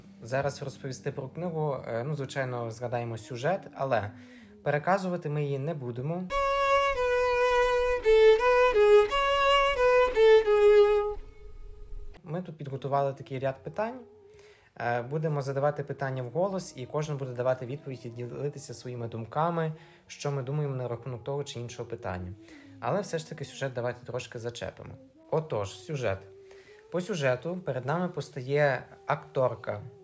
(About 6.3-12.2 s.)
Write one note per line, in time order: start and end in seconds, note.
6.30 6.95 C#5
6.95 8.00 B4
8.04 8.39 A4
8.39 8.73 B4
8.73 9.08 G#4
9.10 9.76 C#5
9.76 10.11 B4
10.14 10.44 A4
10.44 11.14 G#4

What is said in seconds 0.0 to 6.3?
зараз розповісти про книгу. Е, ну, звичайно, згадаємо сюжет, але переказувати ми її не будемо.